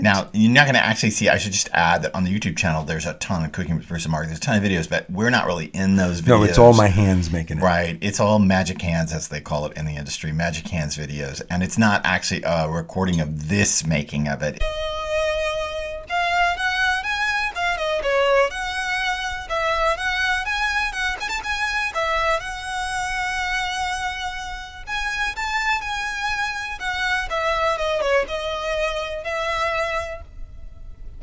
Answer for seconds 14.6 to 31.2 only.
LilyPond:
\new Staff \with { instrumentName = "violin" } { \time 4/4 \tempo 4 = 123 dis''2. f''4 | fis''4 gis''4 f''8 dis''8 cis''4 | fis''2 e''4 fis''4 | gis''4 fis''8 gis''16 a''16 gis''4 e''4 |
fis''1~ | fis''4 gis''4 a''4 gis''4~ | gis''4 fis''4 e''4 dis''8 cis''8 | dis''2 e''2 | }